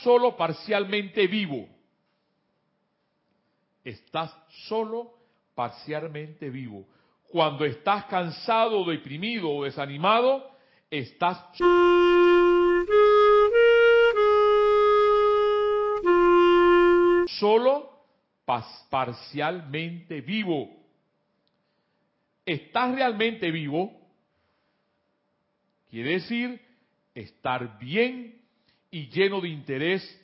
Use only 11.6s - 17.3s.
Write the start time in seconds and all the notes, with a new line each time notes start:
11.60 F4
12.87 G#4
13.50 A#4
14.13 G#4
16.03 F4